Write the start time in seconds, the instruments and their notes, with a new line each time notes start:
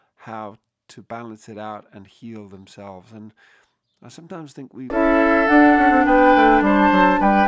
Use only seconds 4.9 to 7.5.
4.90 bassoon C#4, clarinet E4, oboe A4, flute E5
5.46 clarinet D4, bassoon D4, flute F#5
5.78 bassoon C#4
5.90 bassoon C4
6.05 bassoon B3, oboe B4, flute G5
6.35 bassoon A3
6.61 bassoon G3, oboe C5, flute A5
6.92 bassoon F#3
7.20 bassoon G3, oboe B4, flute G5